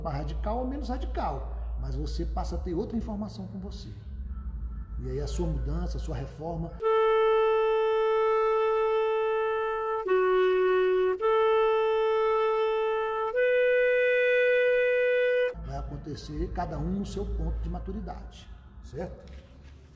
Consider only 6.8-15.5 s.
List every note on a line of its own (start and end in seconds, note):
6.80 10.05 A4
10.05 11.14 F#4
11.19 13.33 A4
13.33 15.51 B4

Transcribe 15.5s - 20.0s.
vai acontecer, cada um no seu ponto de maturidade, certo?